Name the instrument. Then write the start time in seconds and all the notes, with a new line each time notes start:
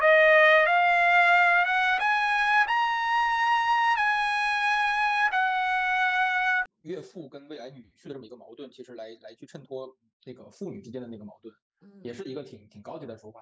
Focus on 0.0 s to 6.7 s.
trumpet
0.00 D#5
0.66 F5
1.65 F#5
1.99 G#5
2.67 A#5
3.96 G#5
5.32 F#5